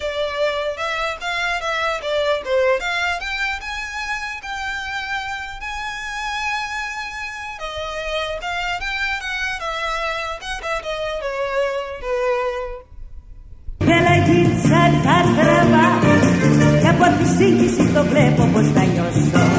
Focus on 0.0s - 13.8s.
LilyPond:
\new Staff \with { instrumentName = "violin" } { \time 4/4 \tempo 4 = 150 d''2 e''4 f''4 | e''4 d''4 c''4 f''4 | g''4 gis''2 g''4~ | g''2 gis''2~ |
gis''2. dis''4~ | dis''4 f''4 g''4 fis''4 | e''2 fis''8 e''8 dis''4 | cis''2 b'2 | }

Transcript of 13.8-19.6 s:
πελαγίτσα τα τραβά Και από τη σύγχυση το βλέπω πως θα νιώσω.